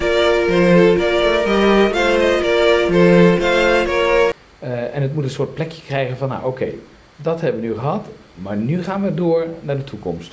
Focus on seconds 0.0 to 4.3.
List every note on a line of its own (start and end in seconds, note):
0.00 0.47 A#3
0.00 1.43 F4
0.00 0.73 A#4
0.00 0.48 D5
0.47 0.96 F3
0.47 0.98 C5
0.73 0.96 A4
0.96 1.21 A#3
0.96 1.93 A#4
0.96 1.46 D5
1.22 1.45 A3
1.45 1.90 G3
1.45 1.92 G4
1.45 1.93 D#5
1.90 2.39 A3
1.90 4.32 F4
1.90 2.40 C5
1.90 2.17 F5
2.19 2.43 D#5
2.40 2.88 A#3
2.40 2.89 A#4
2.40 2.91 D5
2.88 3.36 F3
2.88 3.39 A4
2.88 3.40 C5
3.39 3.85 A3
3.39 3.87 C5
3.39 3.85 F5
3.85 4.32 A#3
3.85 4.32 A#4
3.85 4.32 C#5